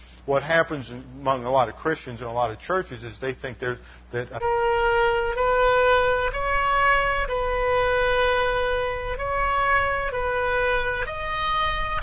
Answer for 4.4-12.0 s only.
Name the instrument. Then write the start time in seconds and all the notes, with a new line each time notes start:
oboe
4.40 A#4
5.35 B4
6.32 C#5
7.28 B4
9.17 C#5
10.12 B4
11.06 D#5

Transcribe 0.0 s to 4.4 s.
What happens among a lot of Christians and a lot of churches is they think that a